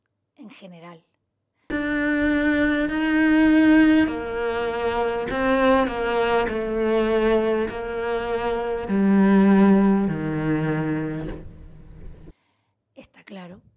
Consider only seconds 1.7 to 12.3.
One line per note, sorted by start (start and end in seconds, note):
1.70 2.89 D4
2.89 4.07 D#4
4.07 5.27 A#3
5.30 5.87 C4
5.87 6.47 A#3
6.48 7.68 A3
7.69 8.87 A#3
8.87 10.07 G3
10.07 11.27 D#3